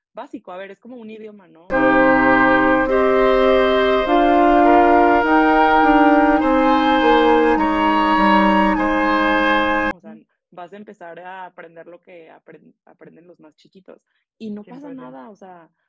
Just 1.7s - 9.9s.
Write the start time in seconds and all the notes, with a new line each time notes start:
1.70 C3 D#4 G4 C5
2.84 C4 G4 C5 D#5
4.06 D4 F4 F5
4.64 A#4
5.23 D#4 G5
5.82 D4
6.40 C4 C5 G#5
7.01 A#3
7.56 G#3 C#5 A#5
8.17 G3
8.74 G#3 C5 G#5